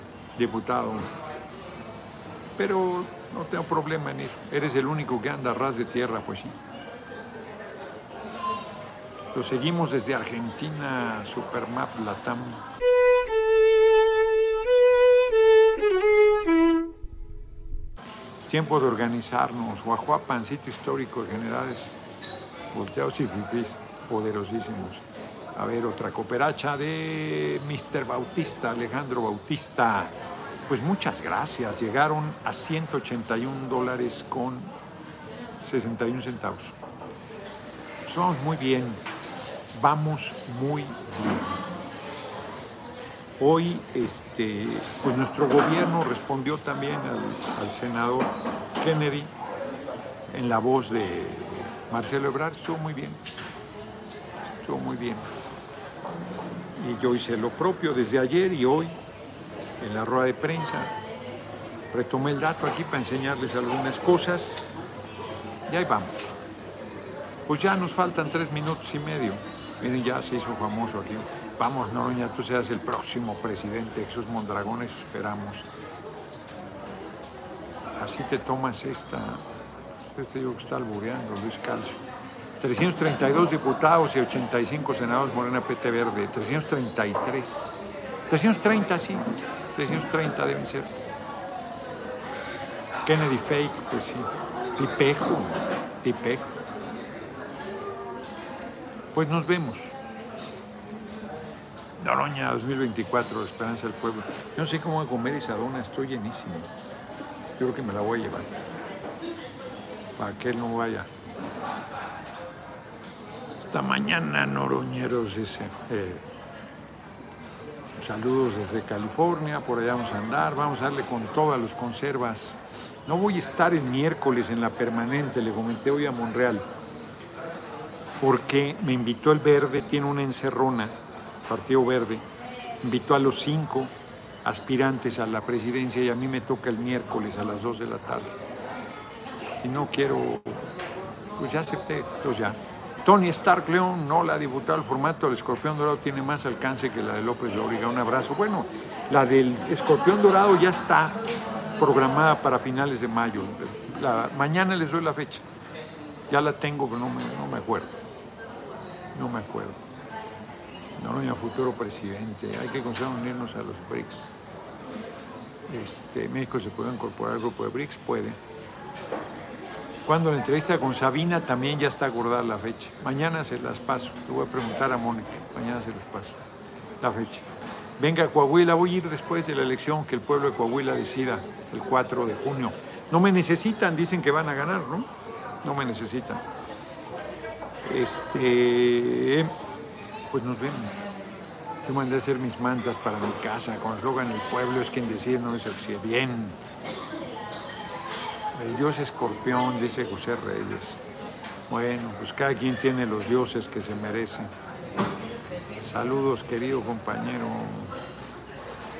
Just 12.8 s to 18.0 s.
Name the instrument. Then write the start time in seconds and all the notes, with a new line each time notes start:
violin
12.80 B4
13.28 A4
14.64 B4
15.30 A4
15.80 G#4
15.90 F#4
16.01 G#4
16.46 E4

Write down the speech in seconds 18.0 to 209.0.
Es tiempo de organizarnos. Guajuapan, sitio histórico de generales volteados y fifís, poderosísimos. A ver, otra cooperacha de Mr. Bautista, Alejandro Bautista. Pues muchas gracias. Llegaron a 181 dólares con 61 centavos. Pues vamos muy bien. Vamos muy bien. Hoy, este, pues nuestro gobierno respondió también al, al senador Kennedy en la voz de Marcelo Ebrard. Estuvo muy bien. Estuvo muy bien. Y yo hice lo propio desde ayer y hoy en la rueda de prensa. Retomé el dato aquí para enseñarles algunas cosas. Y ahí vamos. Pues ya nos faltan tres minutos y medio. Miren, ya se hizo famoso aquí. Vamos, Noroña, tú seas el próximo presidente de Jesús Mondragones, esperamos. Así te tomas esta. Este digo que está albureando, Luis Calcio. 332 diputados y 85 senadores Morena PT Verde. 333. 330, sí. 330 deben ser. Kennedy Fake, pues sí. Tipejo, tipejo. Pues nos vemos. Noroña 2024, Esperanza del Pueblo. Yo no sé cómo voy a comer Isadona, estoy llenísimo. Yo creo que me la voy a llevar. Para que él no vaya. Hasta mañana, noroñeros, dice. Eh, saludos desde California, por allá vamos a andar, vamos a darle con todas las conservas. No voy a estar el miércoles en la permanente, le comenté hoy a Monreal, porque me invitó el Verde, tiene una encerrona, Partido Verde, invitó a los cinco aspirantes a la presidencia y a mí me toca el miércoles a las 2 de la tarde. Y no quiero, pues ya acepté, entonces ya. Tony Stark León, no la diputada, el formato del Escorpión Dorado tiene más alcance que la de López Dóriga. Un abrazo. Bueno, la del Escorpión Dorado ya está programada para finales de mayo. Mañana les doy la fecha. Ya la tengo, pero no me, no me acuerdo. No me acuerdo. Noroña, futuro presidente. Hay que comenzar unirnos a los BRICS. Este, México se puede incorporar al grupo de BRICS, puede. Cuando la entrevista con Sabina también ya está acordada la fecha. Mañana se las paso. Le voy a preguntar a Mónica. Mañana se las paso. La fecha. Venga a Coahuila, voy a ir después de la elección que el pueblo de Coahuila decida el 4 de junio. No me necesitan, dicen que van a ganar, ¿no? No me necesitan. Este, pues nos vemos. Yo mandé a hacer mis mantas para mi casa con eslogan El pueblo es quien decide, no es el bien. El dios escorpión, dice José Reyes. Bueno, pues cada quien tiene los dioses que se merecen. Saludos, querido compañero.